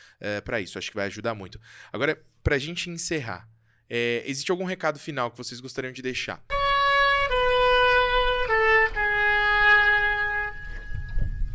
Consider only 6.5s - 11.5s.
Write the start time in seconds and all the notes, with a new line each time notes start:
6.50 C#5
7.29 B4
8.48 A4
8.95 G#4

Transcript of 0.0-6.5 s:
é, para isso. Acho que vai ajudar muito. Agora, para a gente encerrar, é, existe algum recado final que vocês gostariam de deixar?